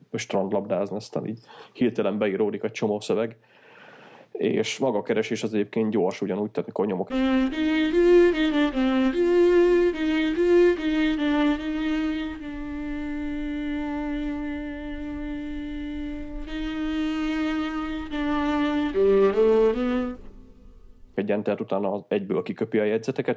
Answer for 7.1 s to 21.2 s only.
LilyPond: \new Staff \with { instrumentName = "viola" } { \time 4/4 \tempo 4 = 147 c'4 dis'4 f'4 dis'8 d'8 | c'4 f'2 dis'4 | f'4 dis'4 d'4 dis'4~ | dis'4 d'2.~ |
d'1~ | d'2. dis'4~ | dis'2. d'4~ | d'4 g4 a4 b4 | }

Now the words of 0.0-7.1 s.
strandlabdázni, aztán így hirtelen beíródik egy csomó szöveg, és maga a keresés az egyébként gyors ugyanúgy, tehát mikor nyomok